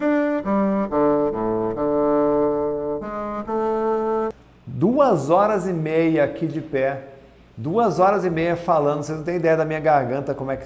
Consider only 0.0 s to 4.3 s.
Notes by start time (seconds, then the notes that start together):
0.00 D4
0.44 G3
0.90 D3
1.31 A2
1.75 D3
3.00 G#3
3.46 A3